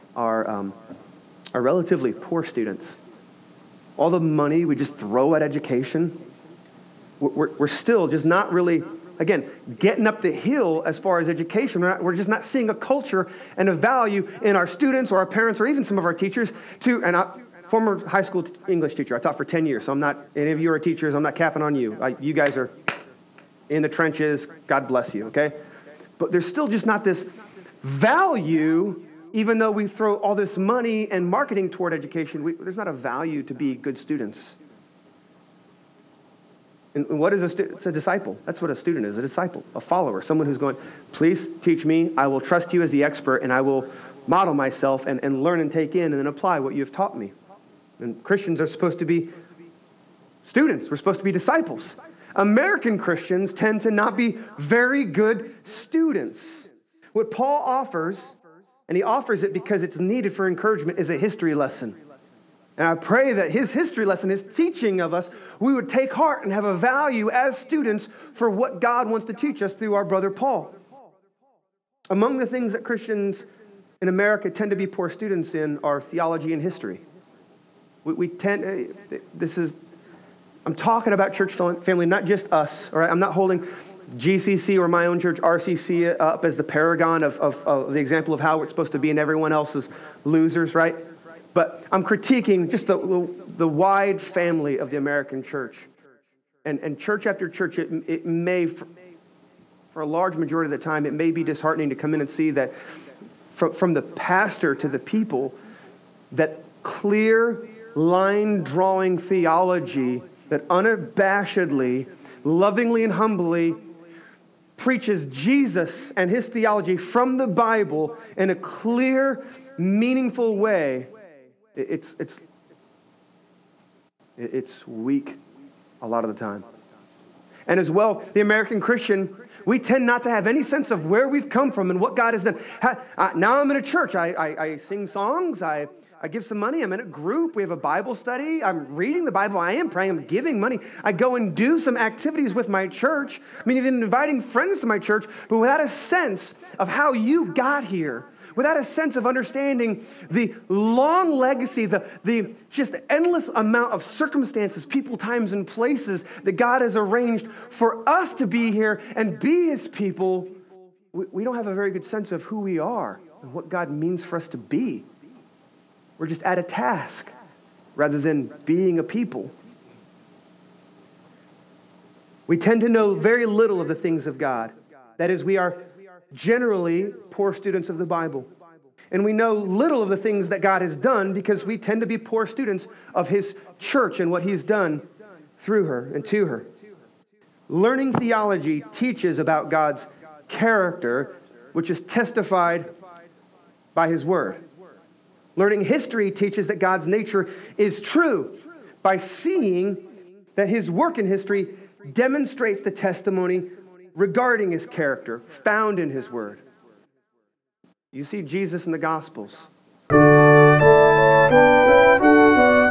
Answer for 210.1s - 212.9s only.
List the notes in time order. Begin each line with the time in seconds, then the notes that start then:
210.10 D3 F#4 A4 D5
210.78 A3 E4 D5 A5
211.15 C#5
211.49 B3 D4 B4 G5
211.86 C#4 E4
212.19 D4 F#4 A4 F#5
212.55 B3 D5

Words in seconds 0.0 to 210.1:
are. Um, are relatively poor students. All the money we just throw at education, we're, we're still just not really, again, getting up the hill as far as education. We're, not, we're just not seeing a culture and a value in our students or our parents or even some of our teachers to, and I, former high school English teacher. I taught for 10 years, so I'm not, any of you are teachers, I'm not capping on you. I, you guys are in the trenches. God bless you, okay? But there's still just not this value even though we throw all this money and marketing toward education, we, there's not a value to be good students. And what is a student? It's a disciple. That's what a student is a disciple, a follower, someone who's going, please teach me. I will trust you as the expert, and I will model myself and, and learn and take in and then apply what you've taught me. And Christians are supposed to be students, we're supposed to be disciples. American Christians tend to not be very good students. What Paul offers and he offers it because it's needed for encouragement, is a history lesson. And I pray that his history lesson, his teaching of us, we would take heart and have a value as students for what God wants to teach us through our brother Paul. Among the things that Christians in America tend to be poor students in are theology and history. We, we tend, uh, this is, I'm talking about church family, not just us, all right? I'm not holding GCC or my own church, RCC, uh, up as the paragon of, of, of, the example of how it's supposed to be, and everyone else is losers, right? But I'm critiquing just the, the, the wide family of the American church. And, and church after church, it, it may, for, for a large majority of the time, it may be disheartening to come in and see that from, from the pastor to the people, that clear line drawing theology that unabashedly, lovingly, and humbly preaches Jesus and his theology from the Bible in a clear, meaningful way, it's, it's, it's weak a lot of the time. And as well, the American Christian, we tend not to have any sense of where we've come from and what God has done. Uh, now I'm in a church. I, I, I sing songs. I, I give some money. I'm in a group. We have a Bible study. I'm reading the Bible. I am praying. I'm giving money. I go and do some activities with my church. I mean, even inviting friends to my church, but without a sense of how you got here without a sense of understanding the long legacy, the, the just endless amount of circumstances, people, times, and places that God has arranged for us to be here and be His people, we, we don't have a very good sense of who we are and what God means for us to be. We're just at a task rather than being a people. We tend to know very little of the things of God. That is, we are generally poor students of the Bible. And we know little of the things that God has done because we tend to be poor students of His church and what He's done through her and to her. Learning theology teaches about God's character, which is testified by His Word. Learning history teaches that God's nature is true by seeing that His work in history demonstrates the testimony regarding his character found in his word. You see Jesus in the Gospels.